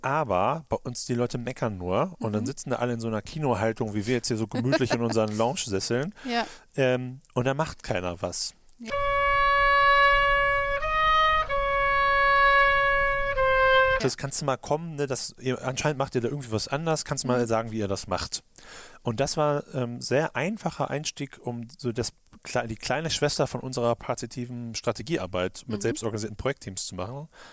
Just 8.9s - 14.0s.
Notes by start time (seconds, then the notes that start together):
8.90 C#5
10.80 D#5
11.49 C#5
13.35 C5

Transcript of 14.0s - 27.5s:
Chris, kannst du mal kommen, ne, das, ihr, anscheinend macht ihr da irgendwie was anders, kannst du mal sagen, wie ihr das macht. Und das war ähm, sehr einfacher Einstieg, um so das, die kleine Schwester von unserer partizipativen Strategiearbeit mit selbstorganisierten Projektteams zu machen.